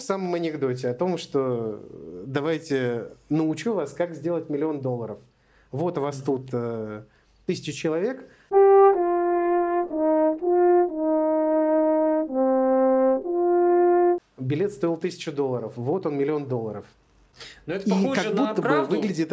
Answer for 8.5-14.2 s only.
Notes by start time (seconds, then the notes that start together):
8.51 G4
8.94 F4
9.90 D#4
10.41 F4
10.88 D#4
12.27 C4
13.24 F4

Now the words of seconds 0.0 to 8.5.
самом анекдоте о том, что давайте научу вас, как сделать миллион долларов. Вот у вас тут э, тысяча человек,